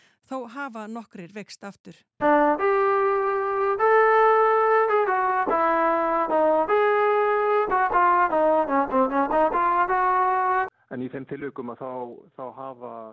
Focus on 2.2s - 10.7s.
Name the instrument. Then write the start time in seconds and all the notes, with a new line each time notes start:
trombone
2.21 D4
2.58 G4
3.78 A4
4.89 G#4
5.07 F#4
5.49 E4
6.29 D#4
6.67 G#4
7.70 F#4
7.92 F4
8.30 D#4
8.67 C#4
8.91 C4
9.09 C#4
9.31 D#4
9.53 F4
9.88 F#4